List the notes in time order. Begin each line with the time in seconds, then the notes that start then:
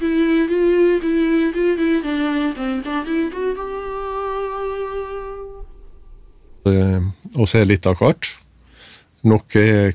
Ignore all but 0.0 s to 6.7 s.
0.00 E4
0.48 F4
1.01 E4
1.54 F4
1.77 E4
2.03 D4
2.56 C4
2.84 D4
3.05 E4
3.32 F#4
3.55 G4